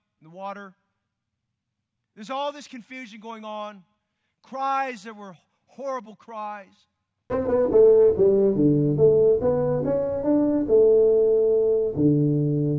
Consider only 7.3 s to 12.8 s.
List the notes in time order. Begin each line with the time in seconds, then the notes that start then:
7.30 C4
7.47 B3
7.71 A3
8.17 G3
8.55 D3
8.97 A3
9.41 B3
9.84 C#4
10.23 D4
10.68 A3
11.95 D3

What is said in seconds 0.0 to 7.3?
in the water. There's all this confusion going on, cries that were horrible cries